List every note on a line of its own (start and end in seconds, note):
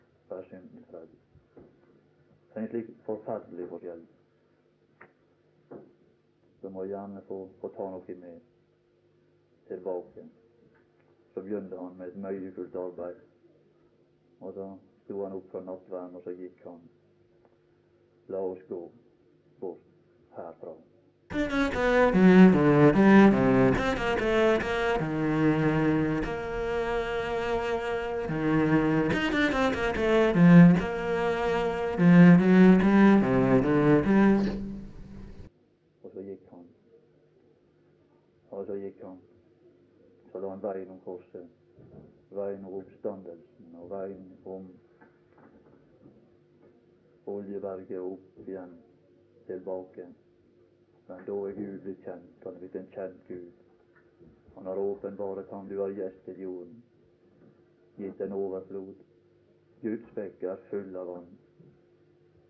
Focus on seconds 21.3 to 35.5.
21.32 21.50 D4
21.50 21.71 C#4
21.74 22.13 B3
22.13 22.53 F#3
22.53 22.94 D3
22.94 23.32 G3
23.32 23.73 C3
23.78 23.96 C4
23.96 24.17 A#3
24.19 24.60 A3
24.61 24.99 A#3
24.99 26.23 D#3
26.24 28.28 A#3
28.28 29.11 D#3
29.13 29.32 D#4
29.32 29.52 D4
29.52 29.72 C4
29.74 29.94 A#3
29.96 30.34 A3
30.34 30.75 F3
30.79 31.98 A#3
31.98 32.38 F3
32.38 32.79 F#3
32.82 33.21 G3
33.21 33.62 C3
33.62 34.03 D3
34.04 34.45 G3